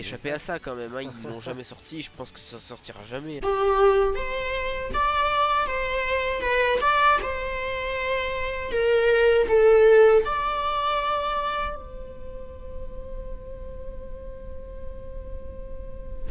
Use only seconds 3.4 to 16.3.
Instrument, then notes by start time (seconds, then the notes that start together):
viola
3.42 G4
4.15 C5
4.93 D5
5.66 C5
6.41 B4
6.80 D5
7.22 C5
8.71 A#4
9.48 A4
10.25 D5
11.75 C5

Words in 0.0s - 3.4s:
échappé à ça quand même, hein. ils l'ont jamais sorti, je pense que ça sortira jamais.